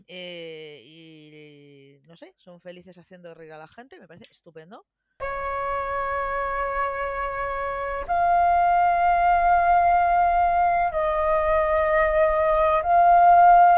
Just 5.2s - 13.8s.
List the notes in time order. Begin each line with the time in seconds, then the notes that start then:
5.20 C#5
8.07 F5
10.91 D#5
12.82 F5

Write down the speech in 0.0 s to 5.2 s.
Eh, y no sé, son felices haciendo reír a la gente, me parece estupendo.